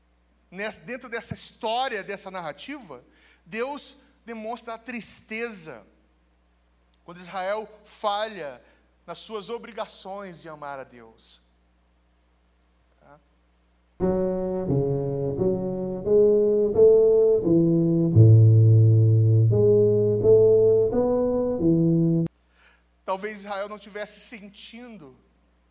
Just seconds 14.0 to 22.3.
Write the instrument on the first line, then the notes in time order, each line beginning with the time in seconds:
tuba
14.00 F#3
14.68 C#3
15.38 F#3
16.05 G#3
16.74 A3
17.44 E3
18.14 A2
19.50 G#3
20.22 A3
20.92 B3
21.59 E3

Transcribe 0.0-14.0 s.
dentro dessa história, dessa narrativa, Deus demonstra a tristeza quando Israel falha nas suas obrigações de amar a Deus. Tá?